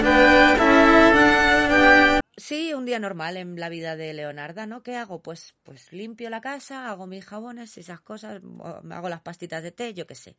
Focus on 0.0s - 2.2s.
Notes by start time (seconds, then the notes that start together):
0.00 B3 D4 B4 G5
0.57 C#4 E4 A4 E5
1.12 D4 F#5
1.69 B3 G4 G5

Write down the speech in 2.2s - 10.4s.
sí, un día normal en la vida de Leonarda, ¿no? ¿Qué hago? Pues, pues limpio la casa, hago mis jabones y esas cosas, hago las pastitas de té, yo qué sé.